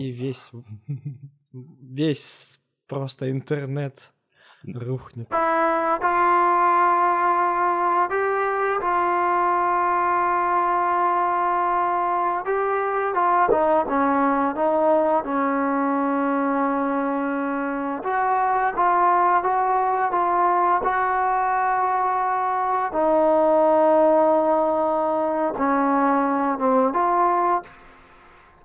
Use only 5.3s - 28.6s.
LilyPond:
\new Staff \with { instrumentName = "trombone" } { \time 4/4 \tempo 4 = 86 e'4 f'2. | g'4 f'2.~ | f'2~ f'16 g'4 f'8 dis'16~ | dis'16 cis'4 dis'4 cis'4.~ cis'16~ |
cis'2~ cis'16 fis'4 f'8.~ | f'16 fis'4 f'4 fis'4.~ fis'16~ | fis'4~ fis'16 dis'2~ dis'8.~ | dis'4 cis'4. c'8 f'4 | }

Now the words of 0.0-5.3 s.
И весь, весь просто интернет рухнет.